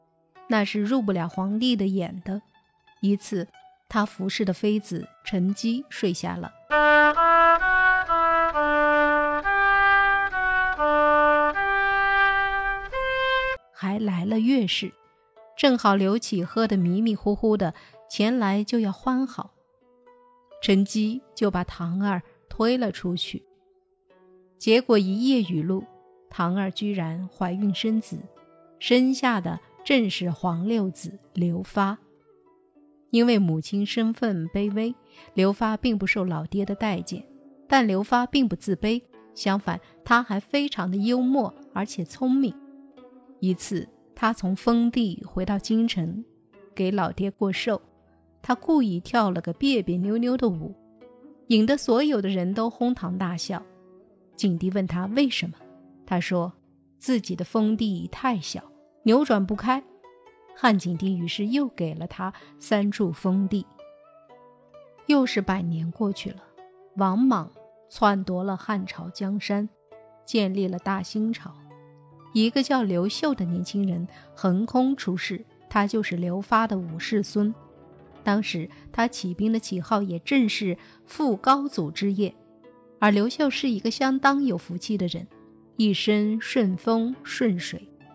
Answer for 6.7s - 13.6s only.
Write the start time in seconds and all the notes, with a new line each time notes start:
6.70 D4
7.14 E4
7.59 F#4
8.07 E4
8.52 D4
9.42 G4
10.30 F#4
10.77 D4
11.53 G4
12.92 C5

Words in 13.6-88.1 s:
还来了乐事。正好刘启喝得迷迷糊糊的，前来就要欢好，陈姬就把唐儿推了出去。结果一夜雨露，唐儿居然怀孕生子，生下的正是皇六子刘发。因为母亲身份卑微，刘发并不受老爹的待见，但刘发并不自卑，相反，他还非常的幽默而且聪明。一次。他从封地回到京城，给老爹过寿。他故意跳了个别别扭扭的舞，引得所有的人都哄堂大笑。景帝问他为什么，他说自己的封地太小，扭转不开。汉景帝于是又给了他三处封地。又是百年过去了，王莽篡夺了汉朝江山，建立了大新朝。一个叫刘秀的年轻人横空出世，他就是刘发的五世孙。当时他起兵的旗号也正是复高祖之业。而刘秀是一个相当有福气的人，一生顺风顺水，